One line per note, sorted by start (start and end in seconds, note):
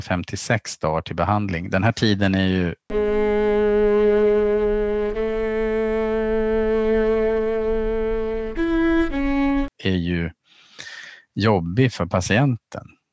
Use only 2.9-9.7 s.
2.90 5.14 G#3
5.14 8.54 A3
8.57 9.11 E4
9.11 9.67 C#4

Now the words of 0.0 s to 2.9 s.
56 dagar till behandling. Den här tiden är ju,